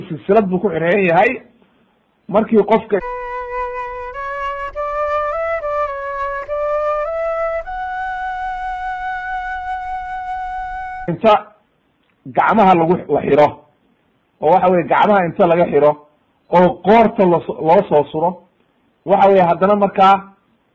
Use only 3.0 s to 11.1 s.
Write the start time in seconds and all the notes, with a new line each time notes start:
3.00 B4
4.13 C#5
4.74 D5
5.32 E5
5.61 D5
5.87 C#5
6.47 D5
7.04 E5
7.64 F#5